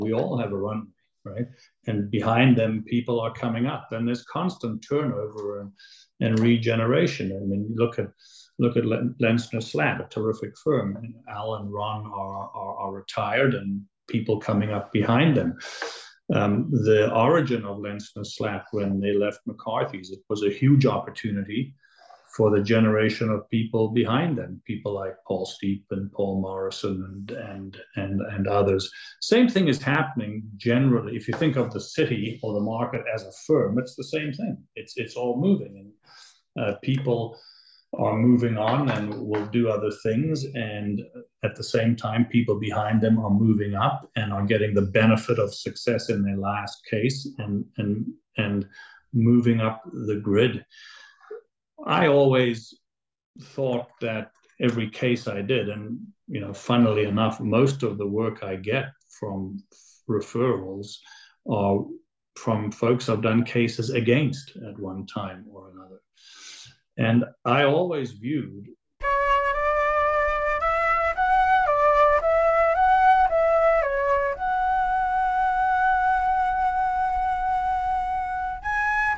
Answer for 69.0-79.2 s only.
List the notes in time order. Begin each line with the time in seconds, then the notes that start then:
69.02 C#5
69.53 D5
70.60 E5
71.15 F#5
71.66 D5
72.21 E5
72.74 F#5
73.29 E5
73.82 C#5
74.34 F#5
78.62 G#5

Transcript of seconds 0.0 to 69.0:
We all have a runway, right? And behind them, people are coming up. And there's constant turnover and, and regeneration. I mean, look at look at Lenczner Slaght, a terrific firm. And Al and Ron are, are, are retired and people coming up behind them. Um, the origin of Lenczner Slaght when they left McCarthy's, it was a huge opportunity for the generation of people behind them, people like Paul Steep and Paul Morrison and and and and others. Same thing is happening generally. If you think of the city or the market as a firm, it's the same thing. It's it's all moving, and uh, people are moving on and will do other things. And at the same time, people behind them are moving up and are getting the benefit of success in their last case and and and moving up the grid. I always thought that every case I did, and you know, funnily enough, most of the work I get from referrals are from folks I've done cases against at one time or another. And I always viewed